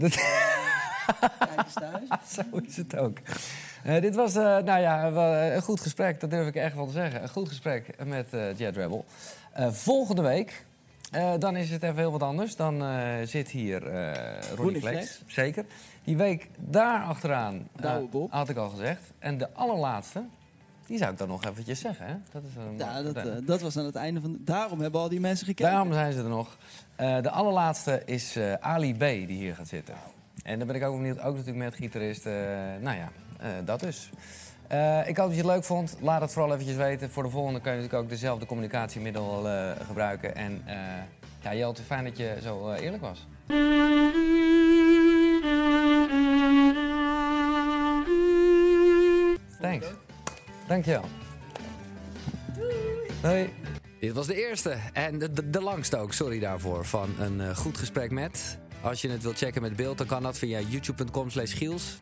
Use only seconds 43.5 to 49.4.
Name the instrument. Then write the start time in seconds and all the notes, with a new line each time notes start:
viola
43.50 D4
44.12 E4
45.42 D4
46.08 C#4
46.73 D4
48.06 F4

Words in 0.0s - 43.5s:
Dat- Kijk eens thuis. Zo is het ook. Dit was, nou ja, een goed gesprek, dat durf ik echt wel te zeggen. Een goed gesprek met Jet Rebel. Volgende week, eh, dan is het even heel wat anders. Dan eh, zit hier eh Ronnie Flex, zeker. Die week daar achteraan, had ik al gezegd. En de allerlaatste, die zou ik dan nog eventjes zeggen. Hè? Dat is een Ja, dat, dat was aan het einde van... de- Daarom hebben al die mensen gekeken. Daarom zijn ze er nog. De allerlaatste is Ali B. die hier gaat zitten. En dan ben ik ook benieuwd, ook natuurlijk met gitarist. nou ja, dat dus. Eh, ik hoop dat je het leuk vond. Laat het vooral eventjes weten. Voor de volgende kun je natuurlijk ook dezelfde communicatiemiddel eh, gebruiken. En eh ja, Jelte, fijn dat je zo eerlijk was.